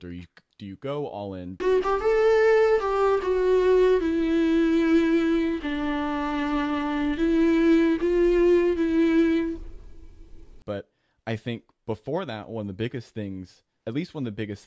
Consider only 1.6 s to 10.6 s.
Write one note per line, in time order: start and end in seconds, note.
1.60 1.80 F#4
1.83 2.00 G4
2.00 2.80 A4
2.80 3.20 G4
3.22 4.00 F#4
4.00 5.60 E4
5.62 7.17 D4
7.17 7.97 E4
8.00 8.76 F4
8.76 9.56 E4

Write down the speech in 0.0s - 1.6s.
Do you do you go all in?